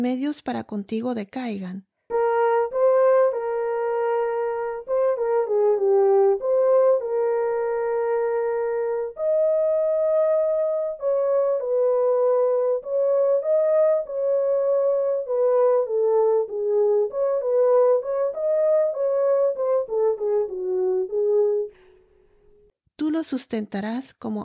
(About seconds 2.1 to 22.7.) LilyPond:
\new Staff \with { instrumentName = "horn" } { \time 4/4 \tempo 4 = 98 ais'4 c''4 ais'2~ | ais'8 c''8 ais'8 gis'8 g'4 c''4 | ais'2.~ ais'8 dis''8~ | dis''2~ dis''8 cis''4 b'8~ |
b'4. cis''4 dis''4 cis''8~ | cis''4. b'4 a'4 gis'8~ | gis'8 cis''8 b'4 cis''8 dis''4 cis''8~ | cis''8 c''8 a'8 gis'8 fis'4 gis'4 | }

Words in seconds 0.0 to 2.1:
medios para contigo decaigan,